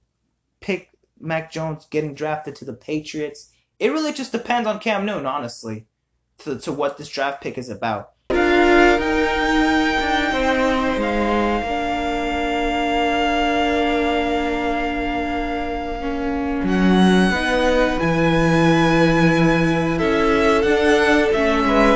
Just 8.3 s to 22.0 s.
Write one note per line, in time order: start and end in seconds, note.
8.30 8.97 D4
8.30 8.98 F4
8.30 10.30 A#4
8.30 9.00 F5
8.97 9.97 D#4
8.97 11.66 D#4
8.97 11.00 G5
9.99 10.31 D4
10.31 10.96 C4
10.31 11.65 C5
10.96 11.61 G#3
10.96 16.67 F5
11.61 16.61 A#3
11.61 16.00 D4
11.61 17.31 A#4
16.00 17.33 C#4
16.63 17.30 F#3
16.63 17.99 F#5
17.30 17.97 B3
17.30 17.99 D#4
17.30 19.98 B4
17.99 20.01 E3
17.99 20.66 E4
17.99 19.97 G#5
19.97 20.63 C#4
19.97 21.64 A4
19.97 20.62 E5
20.62 21.30 D4
20.62 21.33 D4
20.62 21.28 F#5
21.33 21.64 A3
21.33 21.95 C#4
21.33 21.95 E5
21.64 21.95 G#3
21.64 21.95 B4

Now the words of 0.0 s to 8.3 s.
pick Mac Jones getting drafted to the Patriots. It really just depends on Cam Newton, honestly, to, to what this draft pick is about.